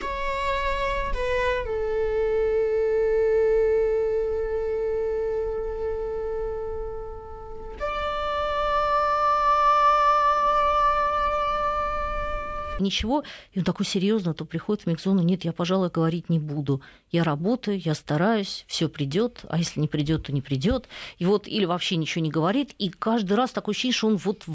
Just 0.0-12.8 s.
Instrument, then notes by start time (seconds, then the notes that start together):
viola
0.01 C#5
1.13 B4
1.65 A4
7.79 D5